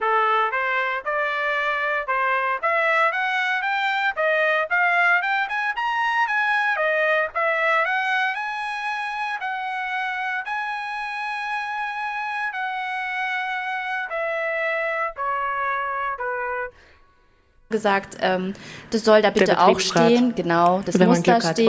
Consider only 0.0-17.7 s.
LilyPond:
\new Staff \with { instrumentName = "trumpet" } { \time 4/4 \tempo 4 = 115 a'4 c''4 d''2 | c''4 e''4 fis''4 g''4 | dis''4 f''4 g''8 gis''8 ais''4 | gis''4 dis''4 e''4 fis''4 |
gis''2 fis''2 | gis''1 | fis''2. e''4~ | e''4 cis''2 b'4 | }